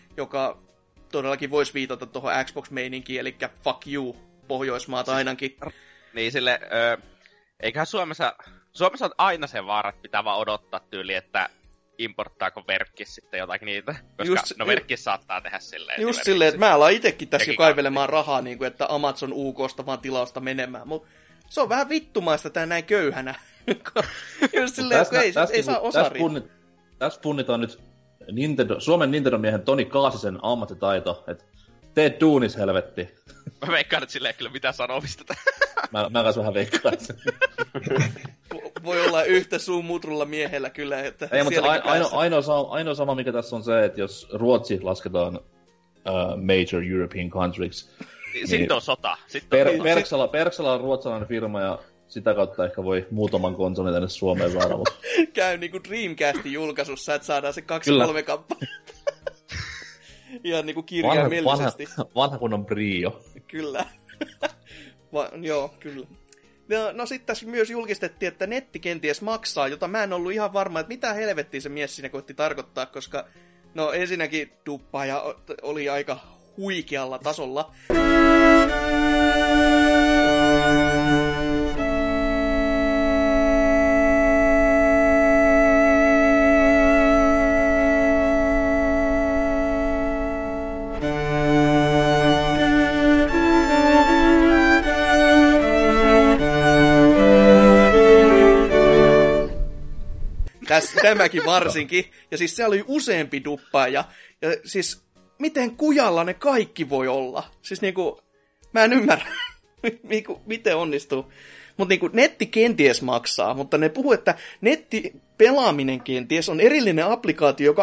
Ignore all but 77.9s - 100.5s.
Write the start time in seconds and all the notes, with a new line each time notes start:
77.90 E4 A4 E5
77.97 C#4
78.66 D4 F#5
80.25 D3
81.76 A3 C#4 E5
90.99 D3 D4 F#5
92.57 D4
93.27 C#4 E4 A5
93.67 D4
94.07 E4
94.48 G5
94.82 D4 F#5
95.60 A3 E5
96.01 C#4
96.38 D3 D4 F#5
97.15 G3 B4 E5
97.91 A3 C#4 A4
98.29 G4
98.69 D3 A3 F#4 D5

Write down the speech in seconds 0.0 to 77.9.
joka todellakin voisi viitata tuohon Xbox-meininkiin, eli fuck you, Pohjoismaat siis, ainakin. Niin, sille, öö, eiköhän Suomessa, Suomessa on aina se vaara, että pitää vaan odottaa tyyli, että importtaako verkkis sitten jotakin niitä, koska just, no verkkis saattaa tehdä silleen. Just silleen, että mä alan itekin tässä jo kaivelemaan rahaa, niin kuin, että Amazon UKsta vaan tilausta menemään, mutta se on vähän vittumaista tää näin köyhänä. just silleen, tässä, ei, tässä, ei saa osaa tässä, punnit, tässä punnitaan nyt Nintendo, Suomen Nintendo-miehen Toni Kaasisen ammattitaito, että tee duunis helvetti. Mä veikkaan, että sille ei kyllä mitään sanomista. mä, mä kanssa vähän veikkaan. Voi olla yhtä suun mutrulla miehellä kyllä, että Ei, mutta aino, aino, ainoa, ainoa sama, mikä tässä on se, että jos Ruotsi lasketaan uh, major European countries, niin, sitten on sota. Sitten per, on... Perksala, Perksala on ruotsalainen firma ja sitä kautta ehkä voi muutaman konsolin tänne Suomeen saada. Mutta... Käy niinku Dreamcastin julkaisussa, että saadaan se kaksi kolme kappaletta. Ihan niinku kirjaimellisesti. Vanha, vanha, vanha kunnon brio. Kyllä. Va, joo, kyllä. No, no sitten tässä myös julkistettiin, että netti kenties maksaa, jota mä en ollut ihan varma, että mitä helvettiä se mies siinä koitti tarkoittaa, koska no ensinnäkin ja oli aika huikealla tasolla,